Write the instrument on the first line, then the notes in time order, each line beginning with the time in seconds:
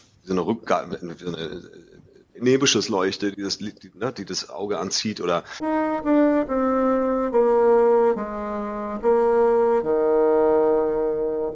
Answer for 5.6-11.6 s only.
bassoon
5.60 D#4
6.03 D4
6.47 C4
7.31 A#3
8.15 G#3
9.01 A#3
9.82 D#3